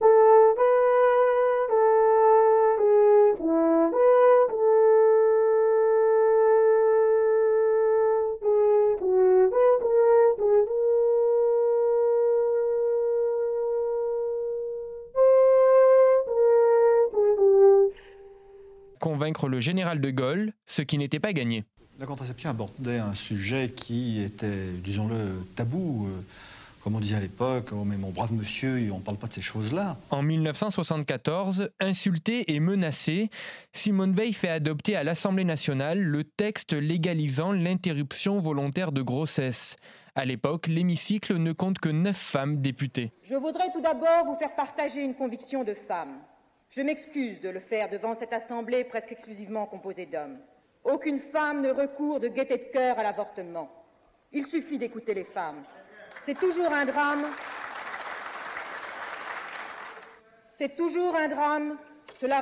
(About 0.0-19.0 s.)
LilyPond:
\new Staff \with { instrumentName = "horn" } { \time 4/4 \tempo 4 = 107 a'4 b'2 a'4~ | a'4 gis'4 e'4 b'4 | a'1~ | a'2. gis'4 |
fis'4 b'8 ais'4 gis'8 ais'4~ | ais'1~ | ais'2. c''4~ | c''4 ais'4. gis'8 g'4 | }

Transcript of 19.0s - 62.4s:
convaincre le général de Gaulle, ce qui n'était pas gagné. La contraception abordait un sujet qui était, disons-le, tabou. euh, Comme on disait à l'époque, oh, mais mon brave monsieur, on ne parle pas de ces choses-là. En 1974, insultée et menacée, Simone Veil fait adopter à l'Assemblée nationale le texte légalisant l'interruption volontaire de grossesse. À l'époque, l'hémicycle ne compte que neuf femmes députées. Je voudrais tout d'abord vous faire partager une conviction de femme. Je m'excuse de le faire devant cette assemblée presque exclusivement composée d'hommes. Aucune femme ne recourt de gaieté de cœur à l'avortement. Il suffit d'écouter les femmes. C'est toujours un drame. C'est toujours un drame. Cela